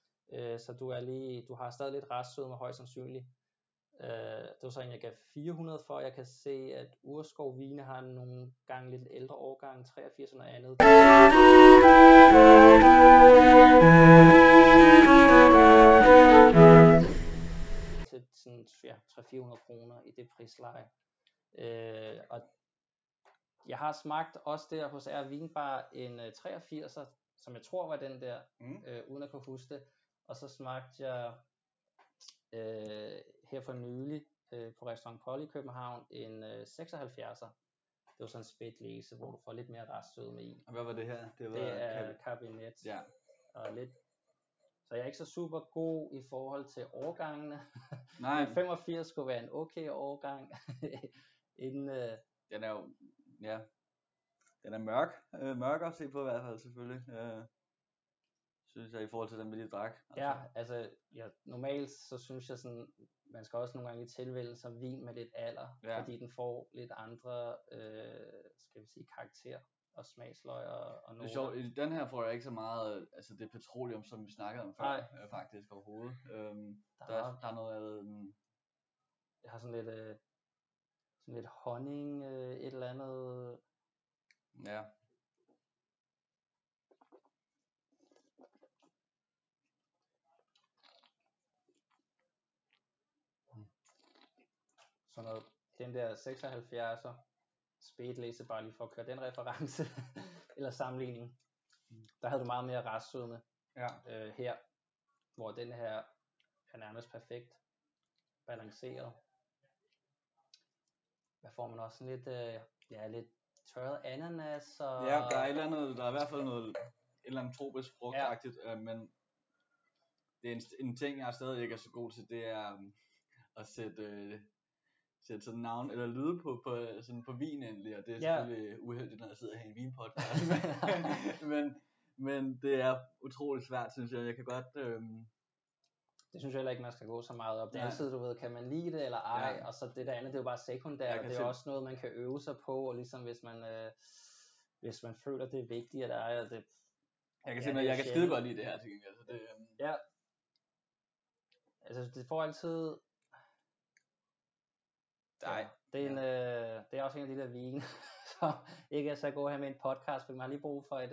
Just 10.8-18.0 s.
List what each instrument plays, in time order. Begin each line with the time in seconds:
10.80 cello C#4, viola A4, saxophone E5, flute A5
11.07 viola G4
11.30 cello D#4, viola F#4, saxophone B4, flute A#5
11.81 cello E4, viola E4, flute G5
12.31 cello A3, saxophone C5, flute F#5
12.56 flute G5
12.69 flute A5
12.80 cello B3, saxophone B4, flute G5
13.31 viola D#4, flute F#5
13.79 cello E3, viola E4, flute G#5
14.31 cello E4
14.80 cello D#4
15.03 cello C#4, saxophone C#5
15.29 cello B3
15.51 cello A3, flute F#5
16.00 viola D#4, saxophone B4
16.06 cello B3
16.27 saxophone A4
16.51 cello E3, viola B3, saxophone G#4, flute E5